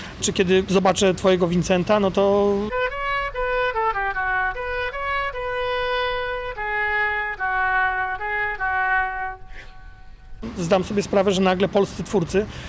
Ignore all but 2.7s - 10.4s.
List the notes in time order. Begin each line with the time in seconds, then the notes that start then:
2.70 B4
2.90 C#5
3.34 B4
3.74 A4
3.93 G4
4.14 F#4
4.54 B4
4.92 C#5
5.33 B4
6.56 G#4
7.38 F#4
8.19 G#4
8.58 F#4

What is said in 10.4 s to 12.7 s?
zdam sobie sprawę, że nagle polscy twórcy,